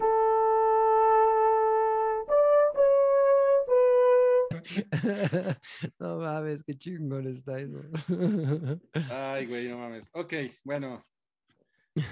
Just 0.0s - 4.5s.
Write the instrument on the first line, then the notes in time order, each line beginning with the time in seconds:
horn
0.00 A4
2.28 D5
2.74 C#5
3.67 B4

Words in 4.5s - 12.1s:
no mames, qué chingón está eso. Ay, güey, no mames. Ok, bueno.